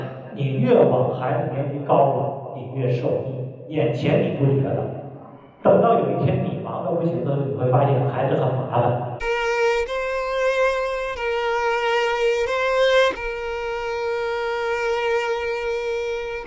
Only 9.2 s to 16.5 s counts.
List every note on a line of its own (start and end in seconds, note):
9.20 9.86 A#4
9.86 11.16 C5
11.16 12.46 A#4
12.46 13.12 C5
13.15 16.44 A#4